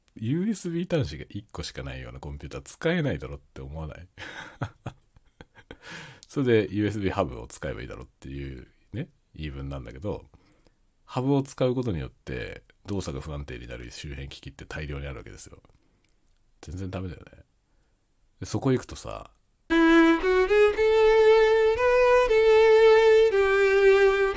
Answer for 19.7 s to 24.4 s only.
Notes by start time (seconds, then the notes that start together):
19.70 E4
20.22 F#4
20.48 G#4
20.76 A4
21.76 B4
22.28 A4
23.31 G4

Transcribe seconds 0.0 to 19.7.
USB 端子が1個しかないようなコンピューター使えないだろって思わない？それで USB ハブを使えばいいだろっていうね、言い分なんだけど、ハブを使うことによって動作が不安定になる周辺機器って大量にあるわけですよ。全然ダメだよね。でそこ行くとさ、